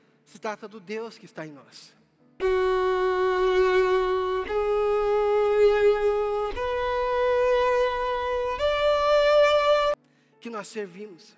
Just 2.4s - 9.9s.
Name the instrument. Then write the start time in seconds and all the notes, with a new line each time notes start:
violin
2.40 F#4
4.48 G#4
6.55 B4
8.58 D5